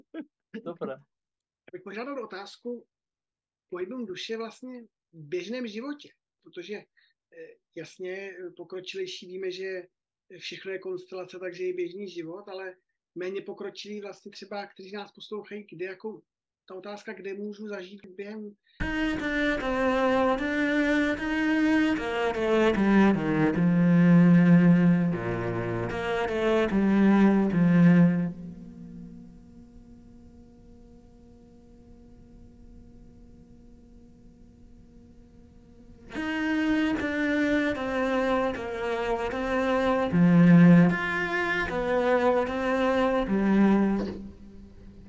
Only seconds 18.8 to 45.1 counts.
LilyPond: \new Staff \with { instrumentName = "cello" } { \time 4/4 \tempo 4 = 76 dis'8 d'8 c'4 d'4 dis'4 | ais8 a8 g8 dis8 f2 | ais,4 ais8 a8 g4 f4 | ais1~ |
ais1~ | ais2 dis'4 d'4 | c'4 ais4 c'4 f4 | f'4 b4 c'4 g4 | }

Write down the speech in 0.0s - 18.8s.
Dobré. Bych požádal otázku pohybem duše vlastně v běžném životě, protože jasně pokročilejší víme, že všechno je konstelace, takže je běžný život, ale méně pokročilí vlastně třeba, kteří nás poslouchají, kde jako ta otázka, kde můžu zažít během